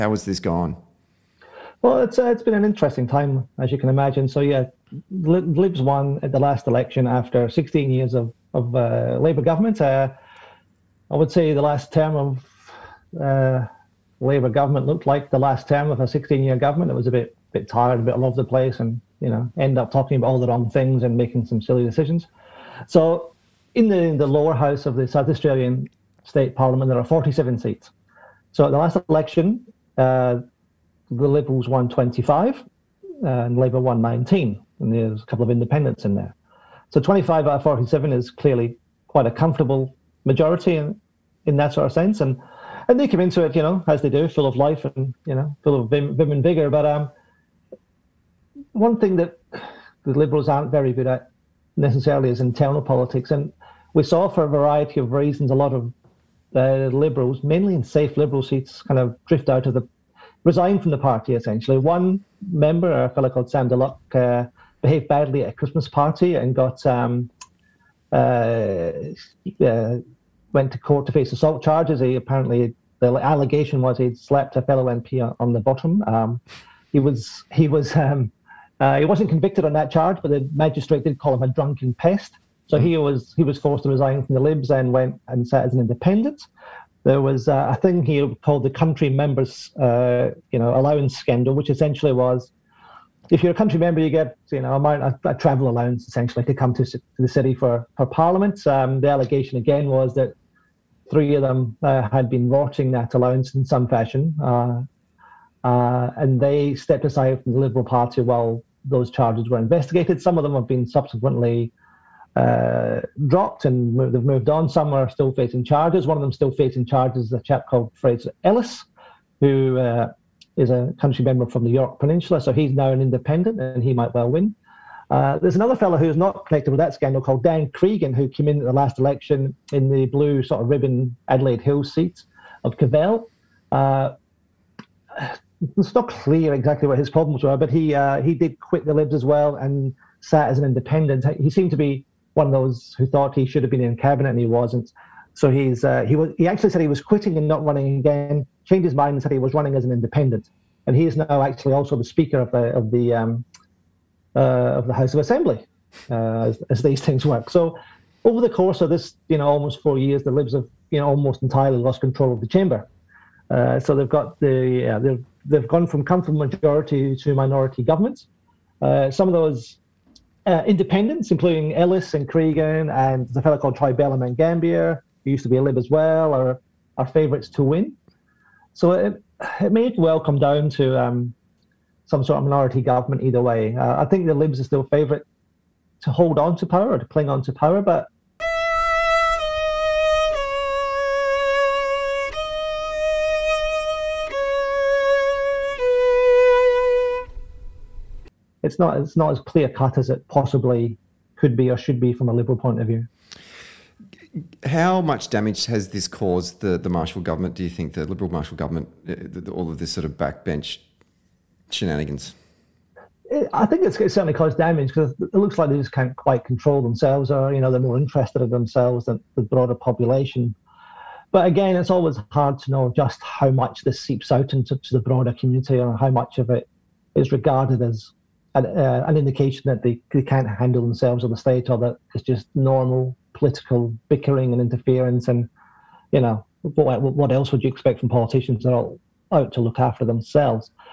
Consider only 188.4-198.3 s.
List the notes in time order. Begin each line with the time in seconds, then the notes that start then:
188.40 E5
189.38 D#5
190.34 C#5
192.33 D#5
194.31 C#5
195.78 B4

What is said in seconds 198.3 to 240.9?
it's not it's not as clear cut as it possibly could be or should be from a Liberal point of view. How much damage has this caused the, the Marshall government, do you think, the Liberal Marshall government, uh, all of this sort of backbench shenanigans? I think it's, it's, certainly caused damage because it looks like they just can't quite control themselves, or you know they're more interested in themselves than the broader population. But again, it's always hard to know just how much this seeps out into the broader community, or how much of it is regarded as an, uh, an indication that they, they can't handle themselves or the state, or that it's just normal political bickering and interference. And, you know, what, what else would you expect from politicians that are all out to look after themselves?